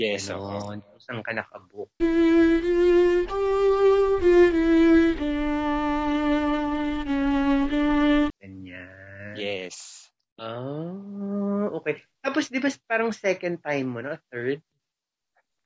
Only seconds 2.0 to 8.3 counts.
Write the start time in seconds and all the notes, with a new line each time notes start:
2.00 E4
2.62 F4
3.29 G4
4.21 F4
4.51 E4
5.18 D4
7.06 C#4
7.70 D4